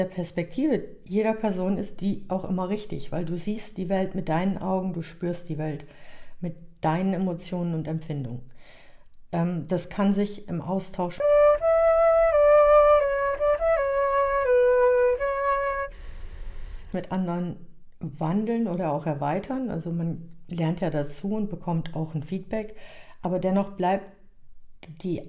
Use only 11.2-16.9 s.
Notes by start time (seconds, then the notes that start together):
11.20 D5
11.60 E5
12.32 D5
13.00 C#5
13.39 D5
13.59 E5
13.76 C#5
14.45 B4
15.18 C#5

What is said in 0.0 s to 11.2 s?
Perspektive jeder Person ist die auch immer richtig, weil du siehst die Welt mit deinen Augen, du spürst die Welt mit deinen Emotionen und Empfindungen. Ähm, das kann sich im Austausch